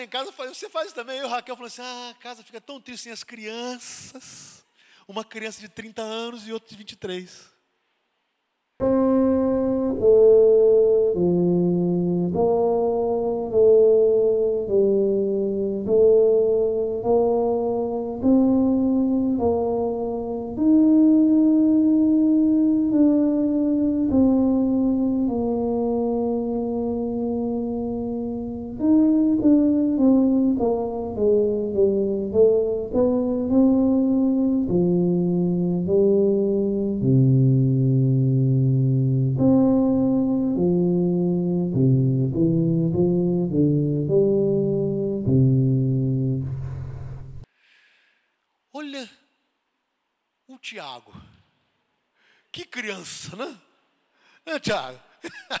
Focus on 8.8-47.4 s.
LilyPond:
\new Staff \with { instrumentName = "tuba" } { \time 4/4 \tempo 4 = 51 c'4 a4 f4 ais4 | a4 g4 a4 ais4 | c'4 ais4 dis'2 | d'4 c'4 ais2~ |
ais4 dis'8 d'8 c'8 ais8 gis8 g8 | a8 b8 c'4 f4 g4 | c2 c'4 f4 | c8 e8 f8 d8 g4 c4 | }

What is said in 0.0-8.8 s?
em casa faz, você faz também, eu e Raquel falou assim: ah, a casa fica tão triste sem as crianças. Uma criança de 30 anos e outra de 23.